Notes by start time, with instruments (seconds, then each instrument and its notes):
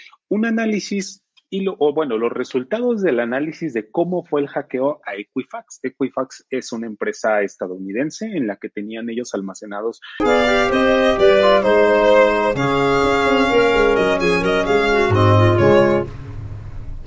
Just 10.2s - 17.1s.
10.20 tuba B3, trombone G#4, violin F5
10.26 clarinet D5
10.46 trombone G4
10.68 tuba C4, clarinet C5, violin D#5
11.18 tuba G3, clarinet B4, violin D5
11.42 trombone F4
11.62 tuba G#3, trombone D#4, clarinet C5, violin C5
12.54 tuba C#3, trombone C#4, clarinet G#4, violin F5
13.03 tuba C#4
13.24 tuba C4
13.48 tuba A#3, clarinet A#4
13.73 tuba G#3
13.95 tuba F#3, violin D#5
14.19 tuba F3, clarinet G#4, violin G#5
14.40 tuba F#3, clarinet A#4, violin D#5
14.65 tuba G#3, clarinet G#4, violin F5
14.91 clarinet F#4
15.08 tuba G#2, trombone C4, violin D#5
15.36 clarinet F4
15.57 tuba C#3, trombone G#3, violin C#5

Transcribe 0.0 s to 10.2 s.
un análisis y lo, o bueno, los resultados del análisis de cómo fue el hackeo a Equifax. Equifax es una empresa estadounidense en la que tenían ellos almacenados